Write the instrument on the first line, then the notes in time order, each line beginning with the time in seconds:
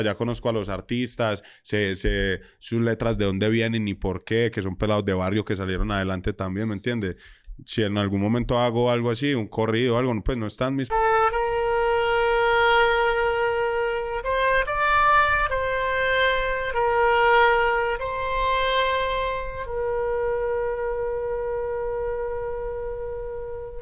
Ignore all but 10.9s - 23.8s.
oboe
10.90 A4
11.31 A#4
14.23 C5
14.66 D5
15.49 C5
16.73 A#4
17.99 C5
19.66 A#4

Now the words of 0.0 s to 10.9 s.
ya conozco a los artistas, sé, sé sus letras de dónde vienen y por qué, que son pelados de barrio que salieron adelante también, ¿me entiendes? Si en algún momento hago algo así, un corrido o algo, pues no están mis